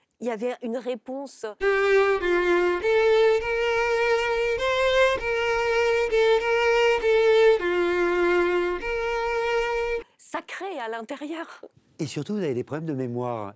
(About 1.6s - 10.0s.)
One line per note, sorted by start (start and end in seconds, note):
1.61 2.20 G4
2.20 2.80 F4
2.82 3.40 A4
3.40 4.58 A#4
4.58 5.18 C5
5.19 6.09 A#4
6.09 6.39 A4
6.40 7.00 A#4
7.01 7.59 A4
7.59 8.79 F4
8.80 10.00 A#4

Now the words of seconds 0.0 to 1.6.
il y avait une réponse